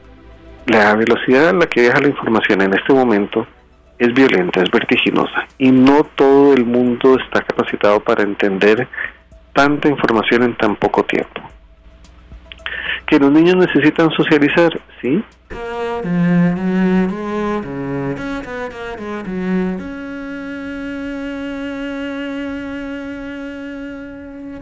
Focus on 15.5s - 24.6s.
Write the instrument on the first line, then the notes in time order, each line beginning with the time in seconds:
cello
15.52 A#3
16.03 F3
16.56 F#3
17.09 G#3
17.63 C#3
18.17 C#4
18.44 B3
18.71 A#3
18.98 G#3
19.26 F#3
19.78 C#4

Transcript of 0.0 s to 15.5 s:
la velocidad a la que viaja la información en este momento es violenta, es vertiginosa y no todo el mundo está capacitado para entender tanta información en tan poco tiempo. Que los niños necesitan socializar, sí,